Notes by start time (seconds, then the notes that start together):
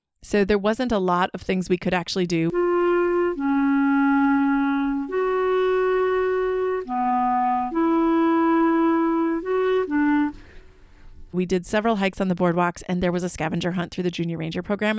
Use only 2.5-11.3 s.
2.50 F4
3.35 C#4
5.08 F#4
6.85 B3
7.71 E4
9.42 F#4
9.87 D4